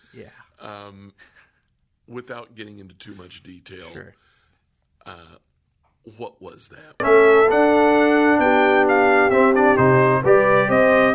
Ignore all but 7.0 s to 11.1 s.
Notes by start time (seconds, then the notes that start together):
7.00 A3 C#4 A4 E5
7.49 D4 F#5
8.38 B3 G4 G5
8.88 F5
9.30 C4 E5
9.55 D4 D5
9.77 C3 D#4 C5
10.22 G3 G4 B4 D5
10.68 C4 C5 D#5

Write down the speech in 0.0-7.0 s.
Yeah. Um, without getting into too much detail, Sure. what was that?